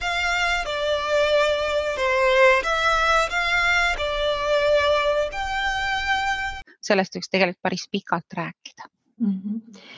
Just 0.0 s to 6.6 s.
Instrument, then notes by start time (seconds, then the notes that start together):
violin
0.00 F5
0.65 D5
1.96 C5
2.63 E5
3.29 F5
3.97 D5
5.32 G5